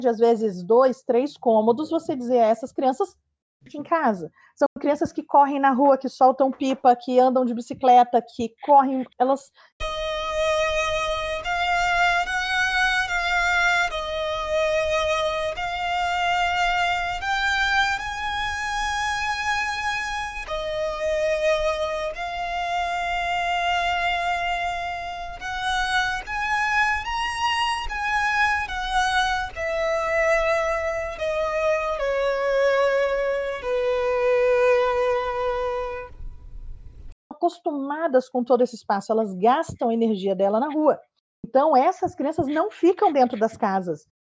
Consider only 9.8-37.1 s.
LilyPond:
\new Staff \with { instrumentName = "violin" } { \time 4/4 \tempo 4 = 73 dis''2 f''4 fis''4 | f''4 dis''2 f''4~ | f''4 g''4 gis''2~ | gis''4 dis''2 f''4~ |
f''2. fis''4 | gis''4 ais''4 gis''4 fis''4 | e''2 dis''4 cis''4~ | cis''4 b'2. | }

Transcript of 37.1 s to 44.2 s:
acostumadas com todo esse espaço, elas gastam a energia dela na rua. Então, essas crianças não ficam dentro das casas.